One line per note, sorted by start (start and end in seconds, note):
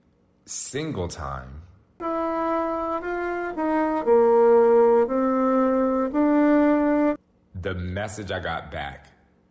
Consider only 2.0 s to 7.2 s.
2.00 3.01 E4
3.01 3.53 F4
3.56 4.05 D#4
4.05 5.07 A#3
5.07 6.10 C4
6.12 7.15 D4